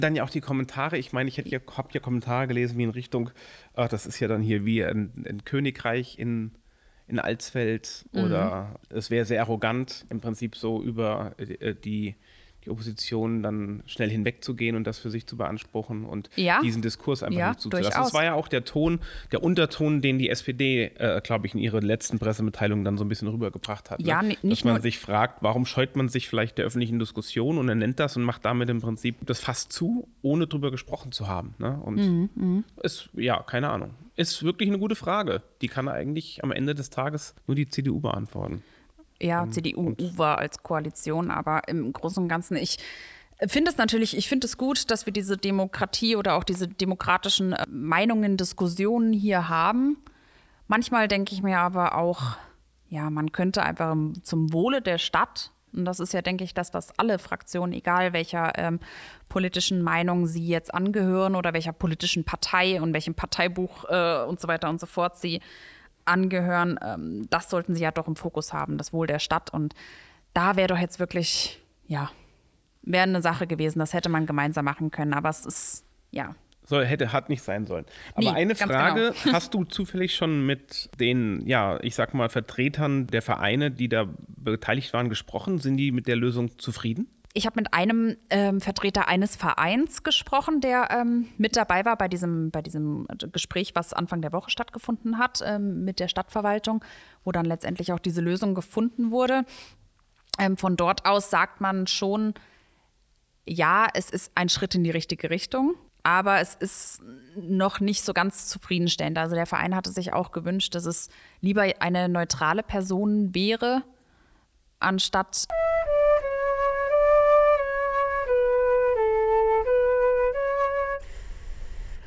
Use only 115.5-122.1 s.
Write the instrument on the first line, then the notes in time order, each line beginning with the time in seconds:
flute
115.50 E5
115.85 D5
116.21 C#5
116.89 D5
117.57 C#5
118.26 B4
118.95 A4
119.64 B4
120.32 C#5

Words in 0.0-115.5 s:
dann ja auch die Kommentare. Ich meine, ich ja, habe ja Kommentare gelesen wie in Richtung, ach, das ist ja dann hier wie ein, ein Königreich in, in Alsfeld mhm. oder es wäre sehr arrogant, im Prinzip so über äh, die die Opposition dann schnell hinwegzugehen und das für sich zu beanspruchen und ja. diesen Diskurs einfach ja, nicht zuzulassen. Durchaus. Das war ja auch der Ton, der Unterton, den die SPD, äh, glaube ich, in ihrer letzten Pressemitteilung dann so ein bisschen rübergebracht hat. Ja, ne? nicht Dass man sich fragt, warum scheut man sich vielleicht der öffentlichen Diskussion und er nennt das und macht damit im Prinzip das fast zu, ohne drüber gesprochen zu haben. Ne? Und mhm, mhm. ist, ja, keine Ahnung. Ist wirklich eine gute Frage. Die kann eigentlich am Ende des Tages nur die CDU beantworten. Ja, ähm, CDU war als Koalition, aber im Großen und Ganzen, ich finde es natürlich, ich finde es gut, dass wir diese Demokratie oder auch diese demokratischen äh, Meinungen, Diskussionen hier haben. Manchmal denke ich mir aber auch, ja, man könnte einfach zum Wohle der Stadt, und das ist ja, denke ich, das, was alle Fraktionen, egal welcher ähm, politischen Meinung sie jetzt angehören oder welcher politischen Partei und welchem Parteibuch äh, und so weiter und so fort sie angehören, ähm, das sollten sie ja doch im Fokus haben, das Wohl der Stadt. Und da wäre doch jetzt wirklich, ja, wäre eine Sache gewesen, das hätte man gemeinsam machen können. Aber es ist, ja. Soll, hätte, hat nicht sein sollen. Aber nee, eine Frage, genau. hast du zufällig schon mit den, ja, ich sag mal, Vertretern der Vereine, die da beteiligt waren, gesprochen? Sind die mit der Lösung zufrieden? Ich habe mit einem ähm, Vertreter eines Vereins gesprochen, der ähm, mit dabei war bei diesem, bei diesem Gespräch, was Anfang der Woche stattgefunden hat ähm, mit der Stadtverwaltung, wo dann letztendlich auch diese Lösung gefunden wurde. Ähm, von dort aus sagt man schon, ja, es ist ein Schritt in die richtige Richtung. Aber es ist noch nicht so ganz zufriedenstellend. Also der Verein hatte sich auch gewünscht, dass es lieber eine neutrale Person wäre, anstatt